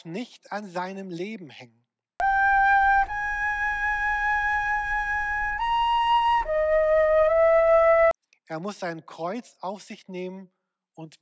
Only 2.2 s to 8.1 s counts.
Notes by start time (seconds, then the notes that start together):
2.20 G5
3.07 G#5
5.58 A#5
6.44 D#5
7.28 E5